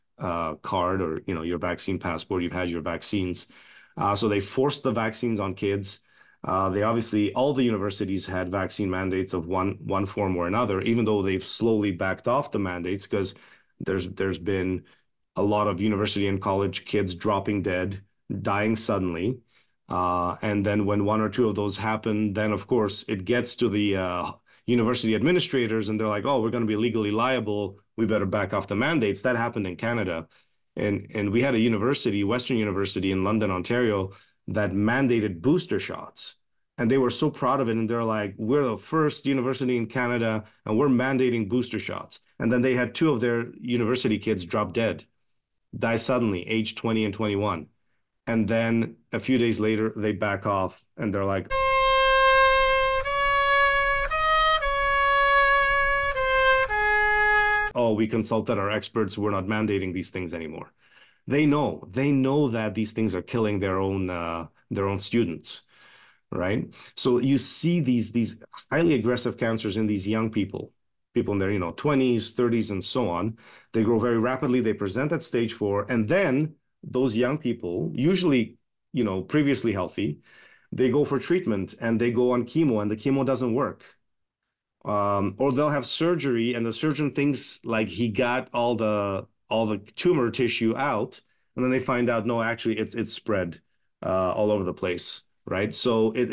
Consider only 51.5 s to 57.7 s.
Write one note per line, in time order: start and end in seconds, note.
51.50 53.04 C5
53.04 54.07 C#5
54.10 54.60 D#5
54.60 56.15 C#5
56.15 56.66 C5
56.68 57.71 G#4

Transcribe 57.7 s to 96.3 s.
oh we consulted our experts. We're not mandating these things anymore. They know. They know that these things are killing their own uh, their own students right? So you see these these highly aggressive cancers in these young people people in their you know 20s 30s and so on. They grow very rapidly. They present at stage 4 and then those young people usually you know previously healthy they go for treatment and they go on chemo and the chemo doesn't work um, or they'll have surgery and the surgeon thinks like he got all the all the tumor tissue out and then they find out no actually it's it's spread uh, all over the place right? So it,